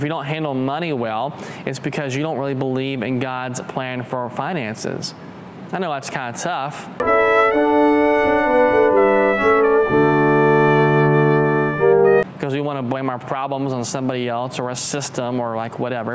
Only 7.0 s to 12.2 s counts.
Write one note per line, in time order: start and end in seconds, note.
7.00 7.52 C#4
7.00 7.47 E4
7.00 8.43 A4
7.00 7.51 E5
7.51 8.23 D4
7.51 9.36 D4
7.51 8.92 F#5
8.24 8.47 C#4
8.43 8.70 B3
8.43 9.38 B4
8.71 8.91 A3
8.91 9.39 G3
8.91 9.62 E5
9.36 9.89 A3
9.36 9.83 C#4
9.43 9.85 A4
9.62 11.99 D5
9.85 11.77 D3
9.85 11.77 A3
9.85 11.74 F#4
11.76 12.23 G3
11.76 12.23 A#3
11.76 12.23 G4
12.03 12.23 D#5